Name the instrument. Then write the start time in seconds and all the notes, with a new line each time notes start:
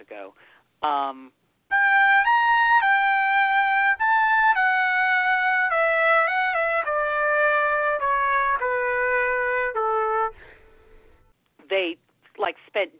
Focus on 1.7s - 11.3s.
trumpet
1.70 G5
2.24 A#5
2.81 G5
3.98 A5
4.55 F#5
5.70 E5
6.27 F#5
6.54 E5
6.85 D5
8.00 C#5
8.60 B4
9.74 A4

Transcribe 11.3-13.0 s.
they like spent